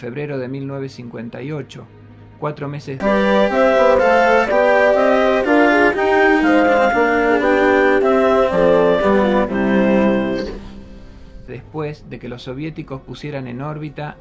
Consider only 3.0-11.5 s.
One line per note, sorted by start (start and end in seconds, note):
3.00 3.49 G3
3.00 3.98 G4
3.00 3.51 B4
3.00 3.51 D5
3.49 3.73 C4
3.49 4.46 C5
3.49 3.98 E5
3.77 4.01 B3
3.98 4.49 A3
3.98 4.48 A4
3.98 4.46 F5
4.46 4.94 B3
4.46 5.44 G4
4.46 5.19 D5
4.46 4.94 G5
4.94 5.42 C4
4.94 5.43 D#5
5.23 5.46 C5
5.44 5.93 D4
5.44 5.93 F4
5.44 5.70 A#4
5.44 5.94 F5
5.70 5.92 G#4
5.92 6.66 D#4
5.92 6.42 D#4
5.92 6.41 G4
5.92 6.42 G5
6.42 6.90 G#3
6.42 6.93 C5
6.42 7.40 F5
6.68 6.77 D4
6.77 6.89 C4
6.92 7.39 A#3
6.92 8.01 D4
6.92 7.30 A#4
7.30 7.40 G#4
7.39 8.00 B3
7.39 8.50 G4
7.39 8.01 G5
8.01 8.99 C4
8.01 8.50 C4
8.01 8.49 E5
8.49 9.00 F3
8.49 8.99 A4
8.49 9.47 D5
8.99 9.47 G3
8.99 9.48 B3
8.99 9.22 G4
9.22 9.46 F4
9.47 10.45 C3
9.47 10.45 G3
9.47 10.47 E4
9.47 10.48 C5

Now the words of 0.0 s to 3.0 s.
febrero de 1958, cuatro meses